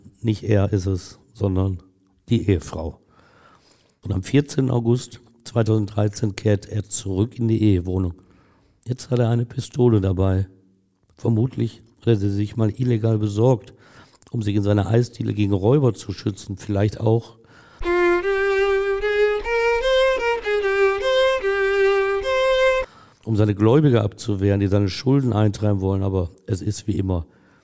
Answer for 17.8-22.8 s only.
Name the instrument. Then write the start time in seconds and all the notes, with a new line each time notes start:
violin
17.84 F4
18.22 G4
19.00 G#4
19.44 A#4
19.81 C5
20.18 A#4
20.44 G#4
20.62 G4
21.00 C5
21.41 G4
22.22 C5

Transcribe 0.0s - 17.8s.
nicht er ist es, sondern die Ehefrau. Und am 14. August 2013 kehrt er zurück in die Ehewohnung. Jetzt hat er eine Pistole dabei. Vermutlich hat er sie sich mal illegal besorgt, um sich in seiner Eisdiele gegen Räuber zu schützen, vielleicht auch